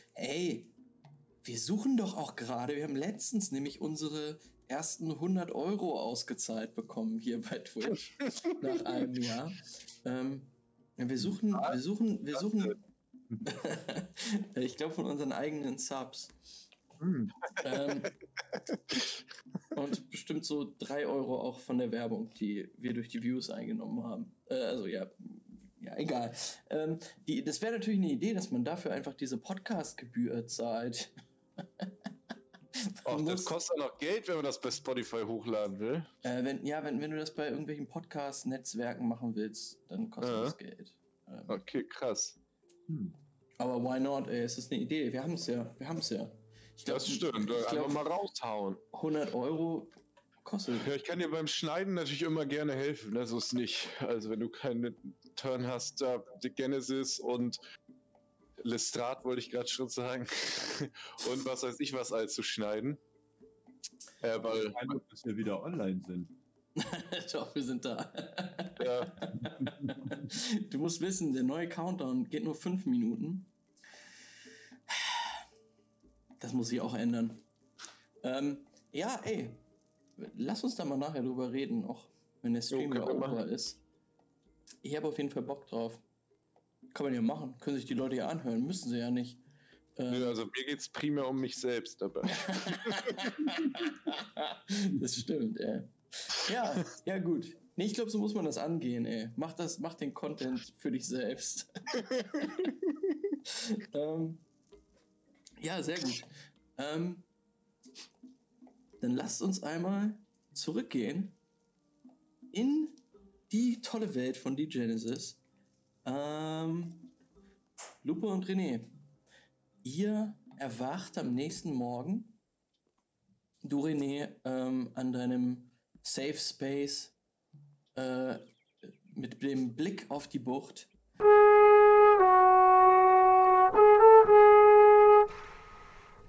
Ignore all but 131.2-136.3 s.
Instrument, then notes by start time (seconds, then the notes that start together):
trombone
131.20 G#4
132.19 F#4
133.76 G#4
133.99 A4
134.25 G#4